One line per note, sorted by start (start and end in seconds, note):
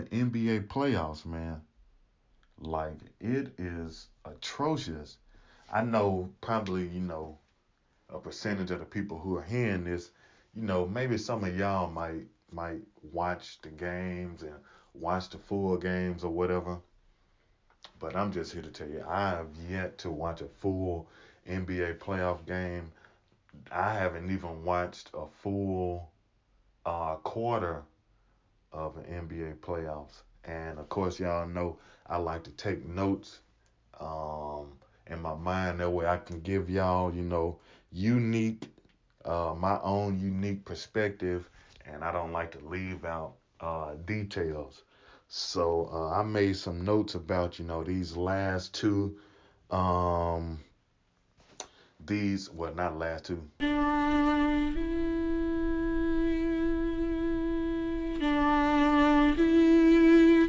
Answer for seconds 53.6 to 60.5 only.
53.60 54.75 D4
54.75 58.20 E4
58.20 59.35 D4
59.37 60.48 E4